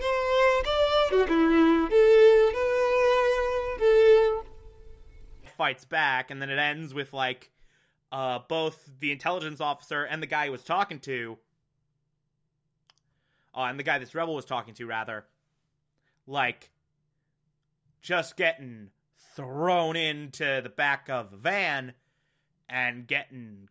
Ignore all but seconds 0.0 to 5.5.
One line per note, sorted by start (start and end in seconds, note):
0.00 0.63 C5
0.65 1.11 D5
1.11 1.27 F#4
1.28 1.90 E4
1.90 2.53 A4
2.53 3.78 B4
3.78 4.41 A4